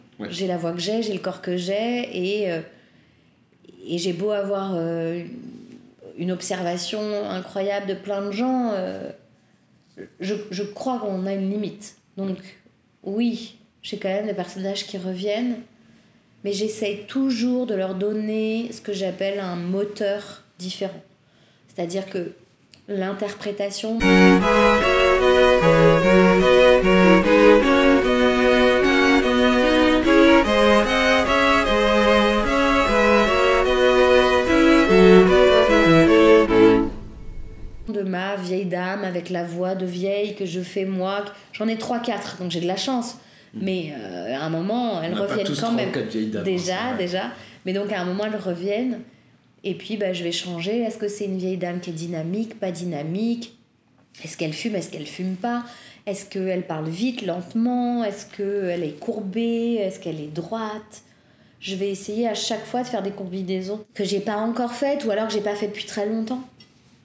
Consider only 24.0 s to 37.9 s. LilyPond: <<
  \new Staff \with { instrumentName = "violin" } { \time 4/4 \tempo 4 = 149 fis''4 e''2 dis''4 | cis''2 dis''4 cis''4 | b'4 cis''4 dis''2 | fis''4 dis''2 cis''4 |
dis''4 fis''4 e''4 dis''4~ | dis''4 e''2. | dis''2 e''2 | d''4 e''4 cis''4 a'4 | }
  \new Staff \with { instrumentName = "violin" } { \time 4/4 ais'4 b'4 cis''4 b'4~ | b'4 ais'4 b'4 ais'4 | gis'4 fis'2.~ | fis'2. gis'8 ais'8 |
c''4 dis''4 cis''4 c''4~ | c''4 cis''4 b'4 cis''4 | b'2. a'4 | b'2 a'4 e'4 | }
  \new Staff \with { instrumentName = "viola" } { \time 4/4 cis'4 gis'4 fis'2 | gis'4 fis'2~ fis'8 e'8 | dis'4 cis'4 b2 | cis'4 b4 dis'4 e'4 |
gis'1~ | gis'2. fis'4~ | fis'2 e'4 fis'4~ | fis'4 e'2 cis'4 | }
  \new Staff \with { instrumentName = "cello" } { \time 4/4 fis4 gis4 ais4 b4 | e4 fis4 b4 fis4 | gis4 ais4 b2 | ais4 b2 cis'4 |
gis4 c'4 cis'4 gis4~ | gis4 cis'4 gis4 ais4 | b2 cis'4 fis4 | b8 a8 gis8 e8 a4 a,4 | }
>>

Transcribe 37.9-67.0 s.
de ma vieille dame avec la voix de vieille que je fais moi, j'en ai 3-4, donc j'ai de la chance. Mais euh, à un moment, elles reviennent quand même. dames, hein, Déjà, déjà. Mais donc à un moment, elles reviennent. Et puis, bah, je vais changer. Est-ce que c'est une vieille dame qui est dynamique, pas dynamique? Est-ce qu'elle fume, est-ce qu'elle fume pas? Est-ce qu'elle parle vite, lentement? Est-ce qu'elle est courbée? Est-ce qu'elle est droite? Je vais essayer à chaque fois de faire des combinaisons que j'ai pas encore faites ou alors que j'ai pas fait depuis très longtemps.